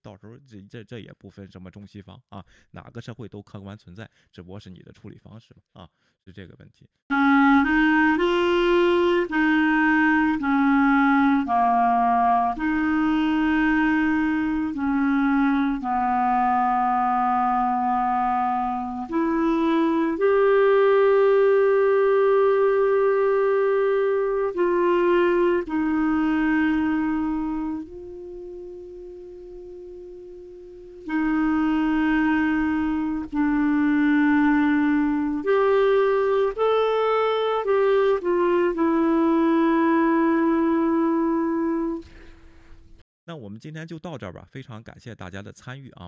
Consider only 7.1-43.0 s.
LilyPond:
\new Staff \with { instrumentName = "clarinet" } { \time 4/4 \tempo 4 = 55 cis'8 dis'8 f'4 dis'4 cis'4 | ais4 dis'2 cis'4 | b2. e'4 | g'1 |
f'4 dis'2 f'4~ | f'2 dis'2 | d'2 g'4 a'4 | g'8 f'8 e'2. | }